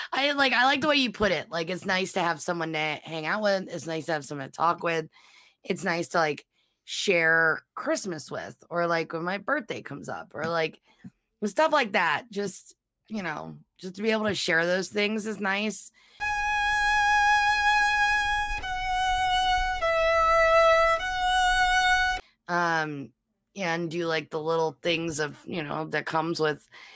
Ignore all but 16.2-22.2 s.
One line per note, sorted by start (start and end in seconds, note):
16.20 18.60 G#5
18.62 19.81 F#5
19.81 20.99 E5
20.99 22.19 F#5